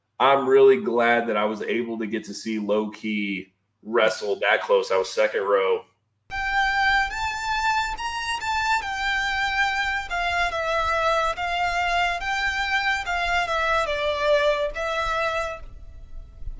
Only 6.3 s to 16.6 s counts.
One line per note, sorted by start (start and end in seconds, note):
6.30 7.10 G5
7.10 7.94 A5
7.97 8.40 A#5
8.40 8.82 A5
8.82 10.08 G5
10.10 10.51 F5
10.51 11.36 E5
11.36 12.20 F5
12.20 13.05 G5
13.05 13.47 F5
13.47 13.86 E5
13.86 14.70 D5
14.75 15.59 E5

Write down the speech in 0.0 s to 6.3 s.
I'm really glad that I was able to get to see Low Ki wrestle that close. I was second row.